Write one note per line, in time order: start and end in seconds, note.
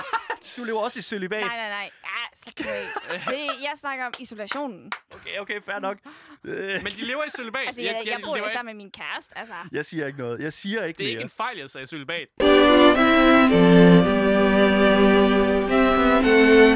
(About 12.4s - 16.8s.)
12.40 12.95 B3
12.40 12.94 D4
12.40 12.67 G4
12.40 12.95 D5
12.68 12.95 F4
12.94 14.03 C4
12.94 13.49 C4
12.94 13.49 E4
12.94 13.49 E5
13.49 14.05 F3
13.49 14.03 A4
13.49 15.68 D5
14.03 15.68 G3
14.03 15.66 B3
14.03 16.21 G4
15.67 16.76 C4
15.67 15.95 C4
15.67 16.23 E5
15.95 16.22 B3
16.22 16.76 A3
16.22 16.76 A4
16.22 16.76 F#5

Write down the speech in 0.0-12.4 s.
Du lever også i sølibat. Nej, nej, nej. Ja, så kan det, Jeg snakker om isolationen. Okay, okay, fair nok. Men de lever i cølibat. Altså, jeg, jeg bor lever jo ikke- sammen med min kæreste. Altså, jeg siger ikke noget. Jeg siger ikke Det er mere. ikke en fejl, jeg sagde sølibat.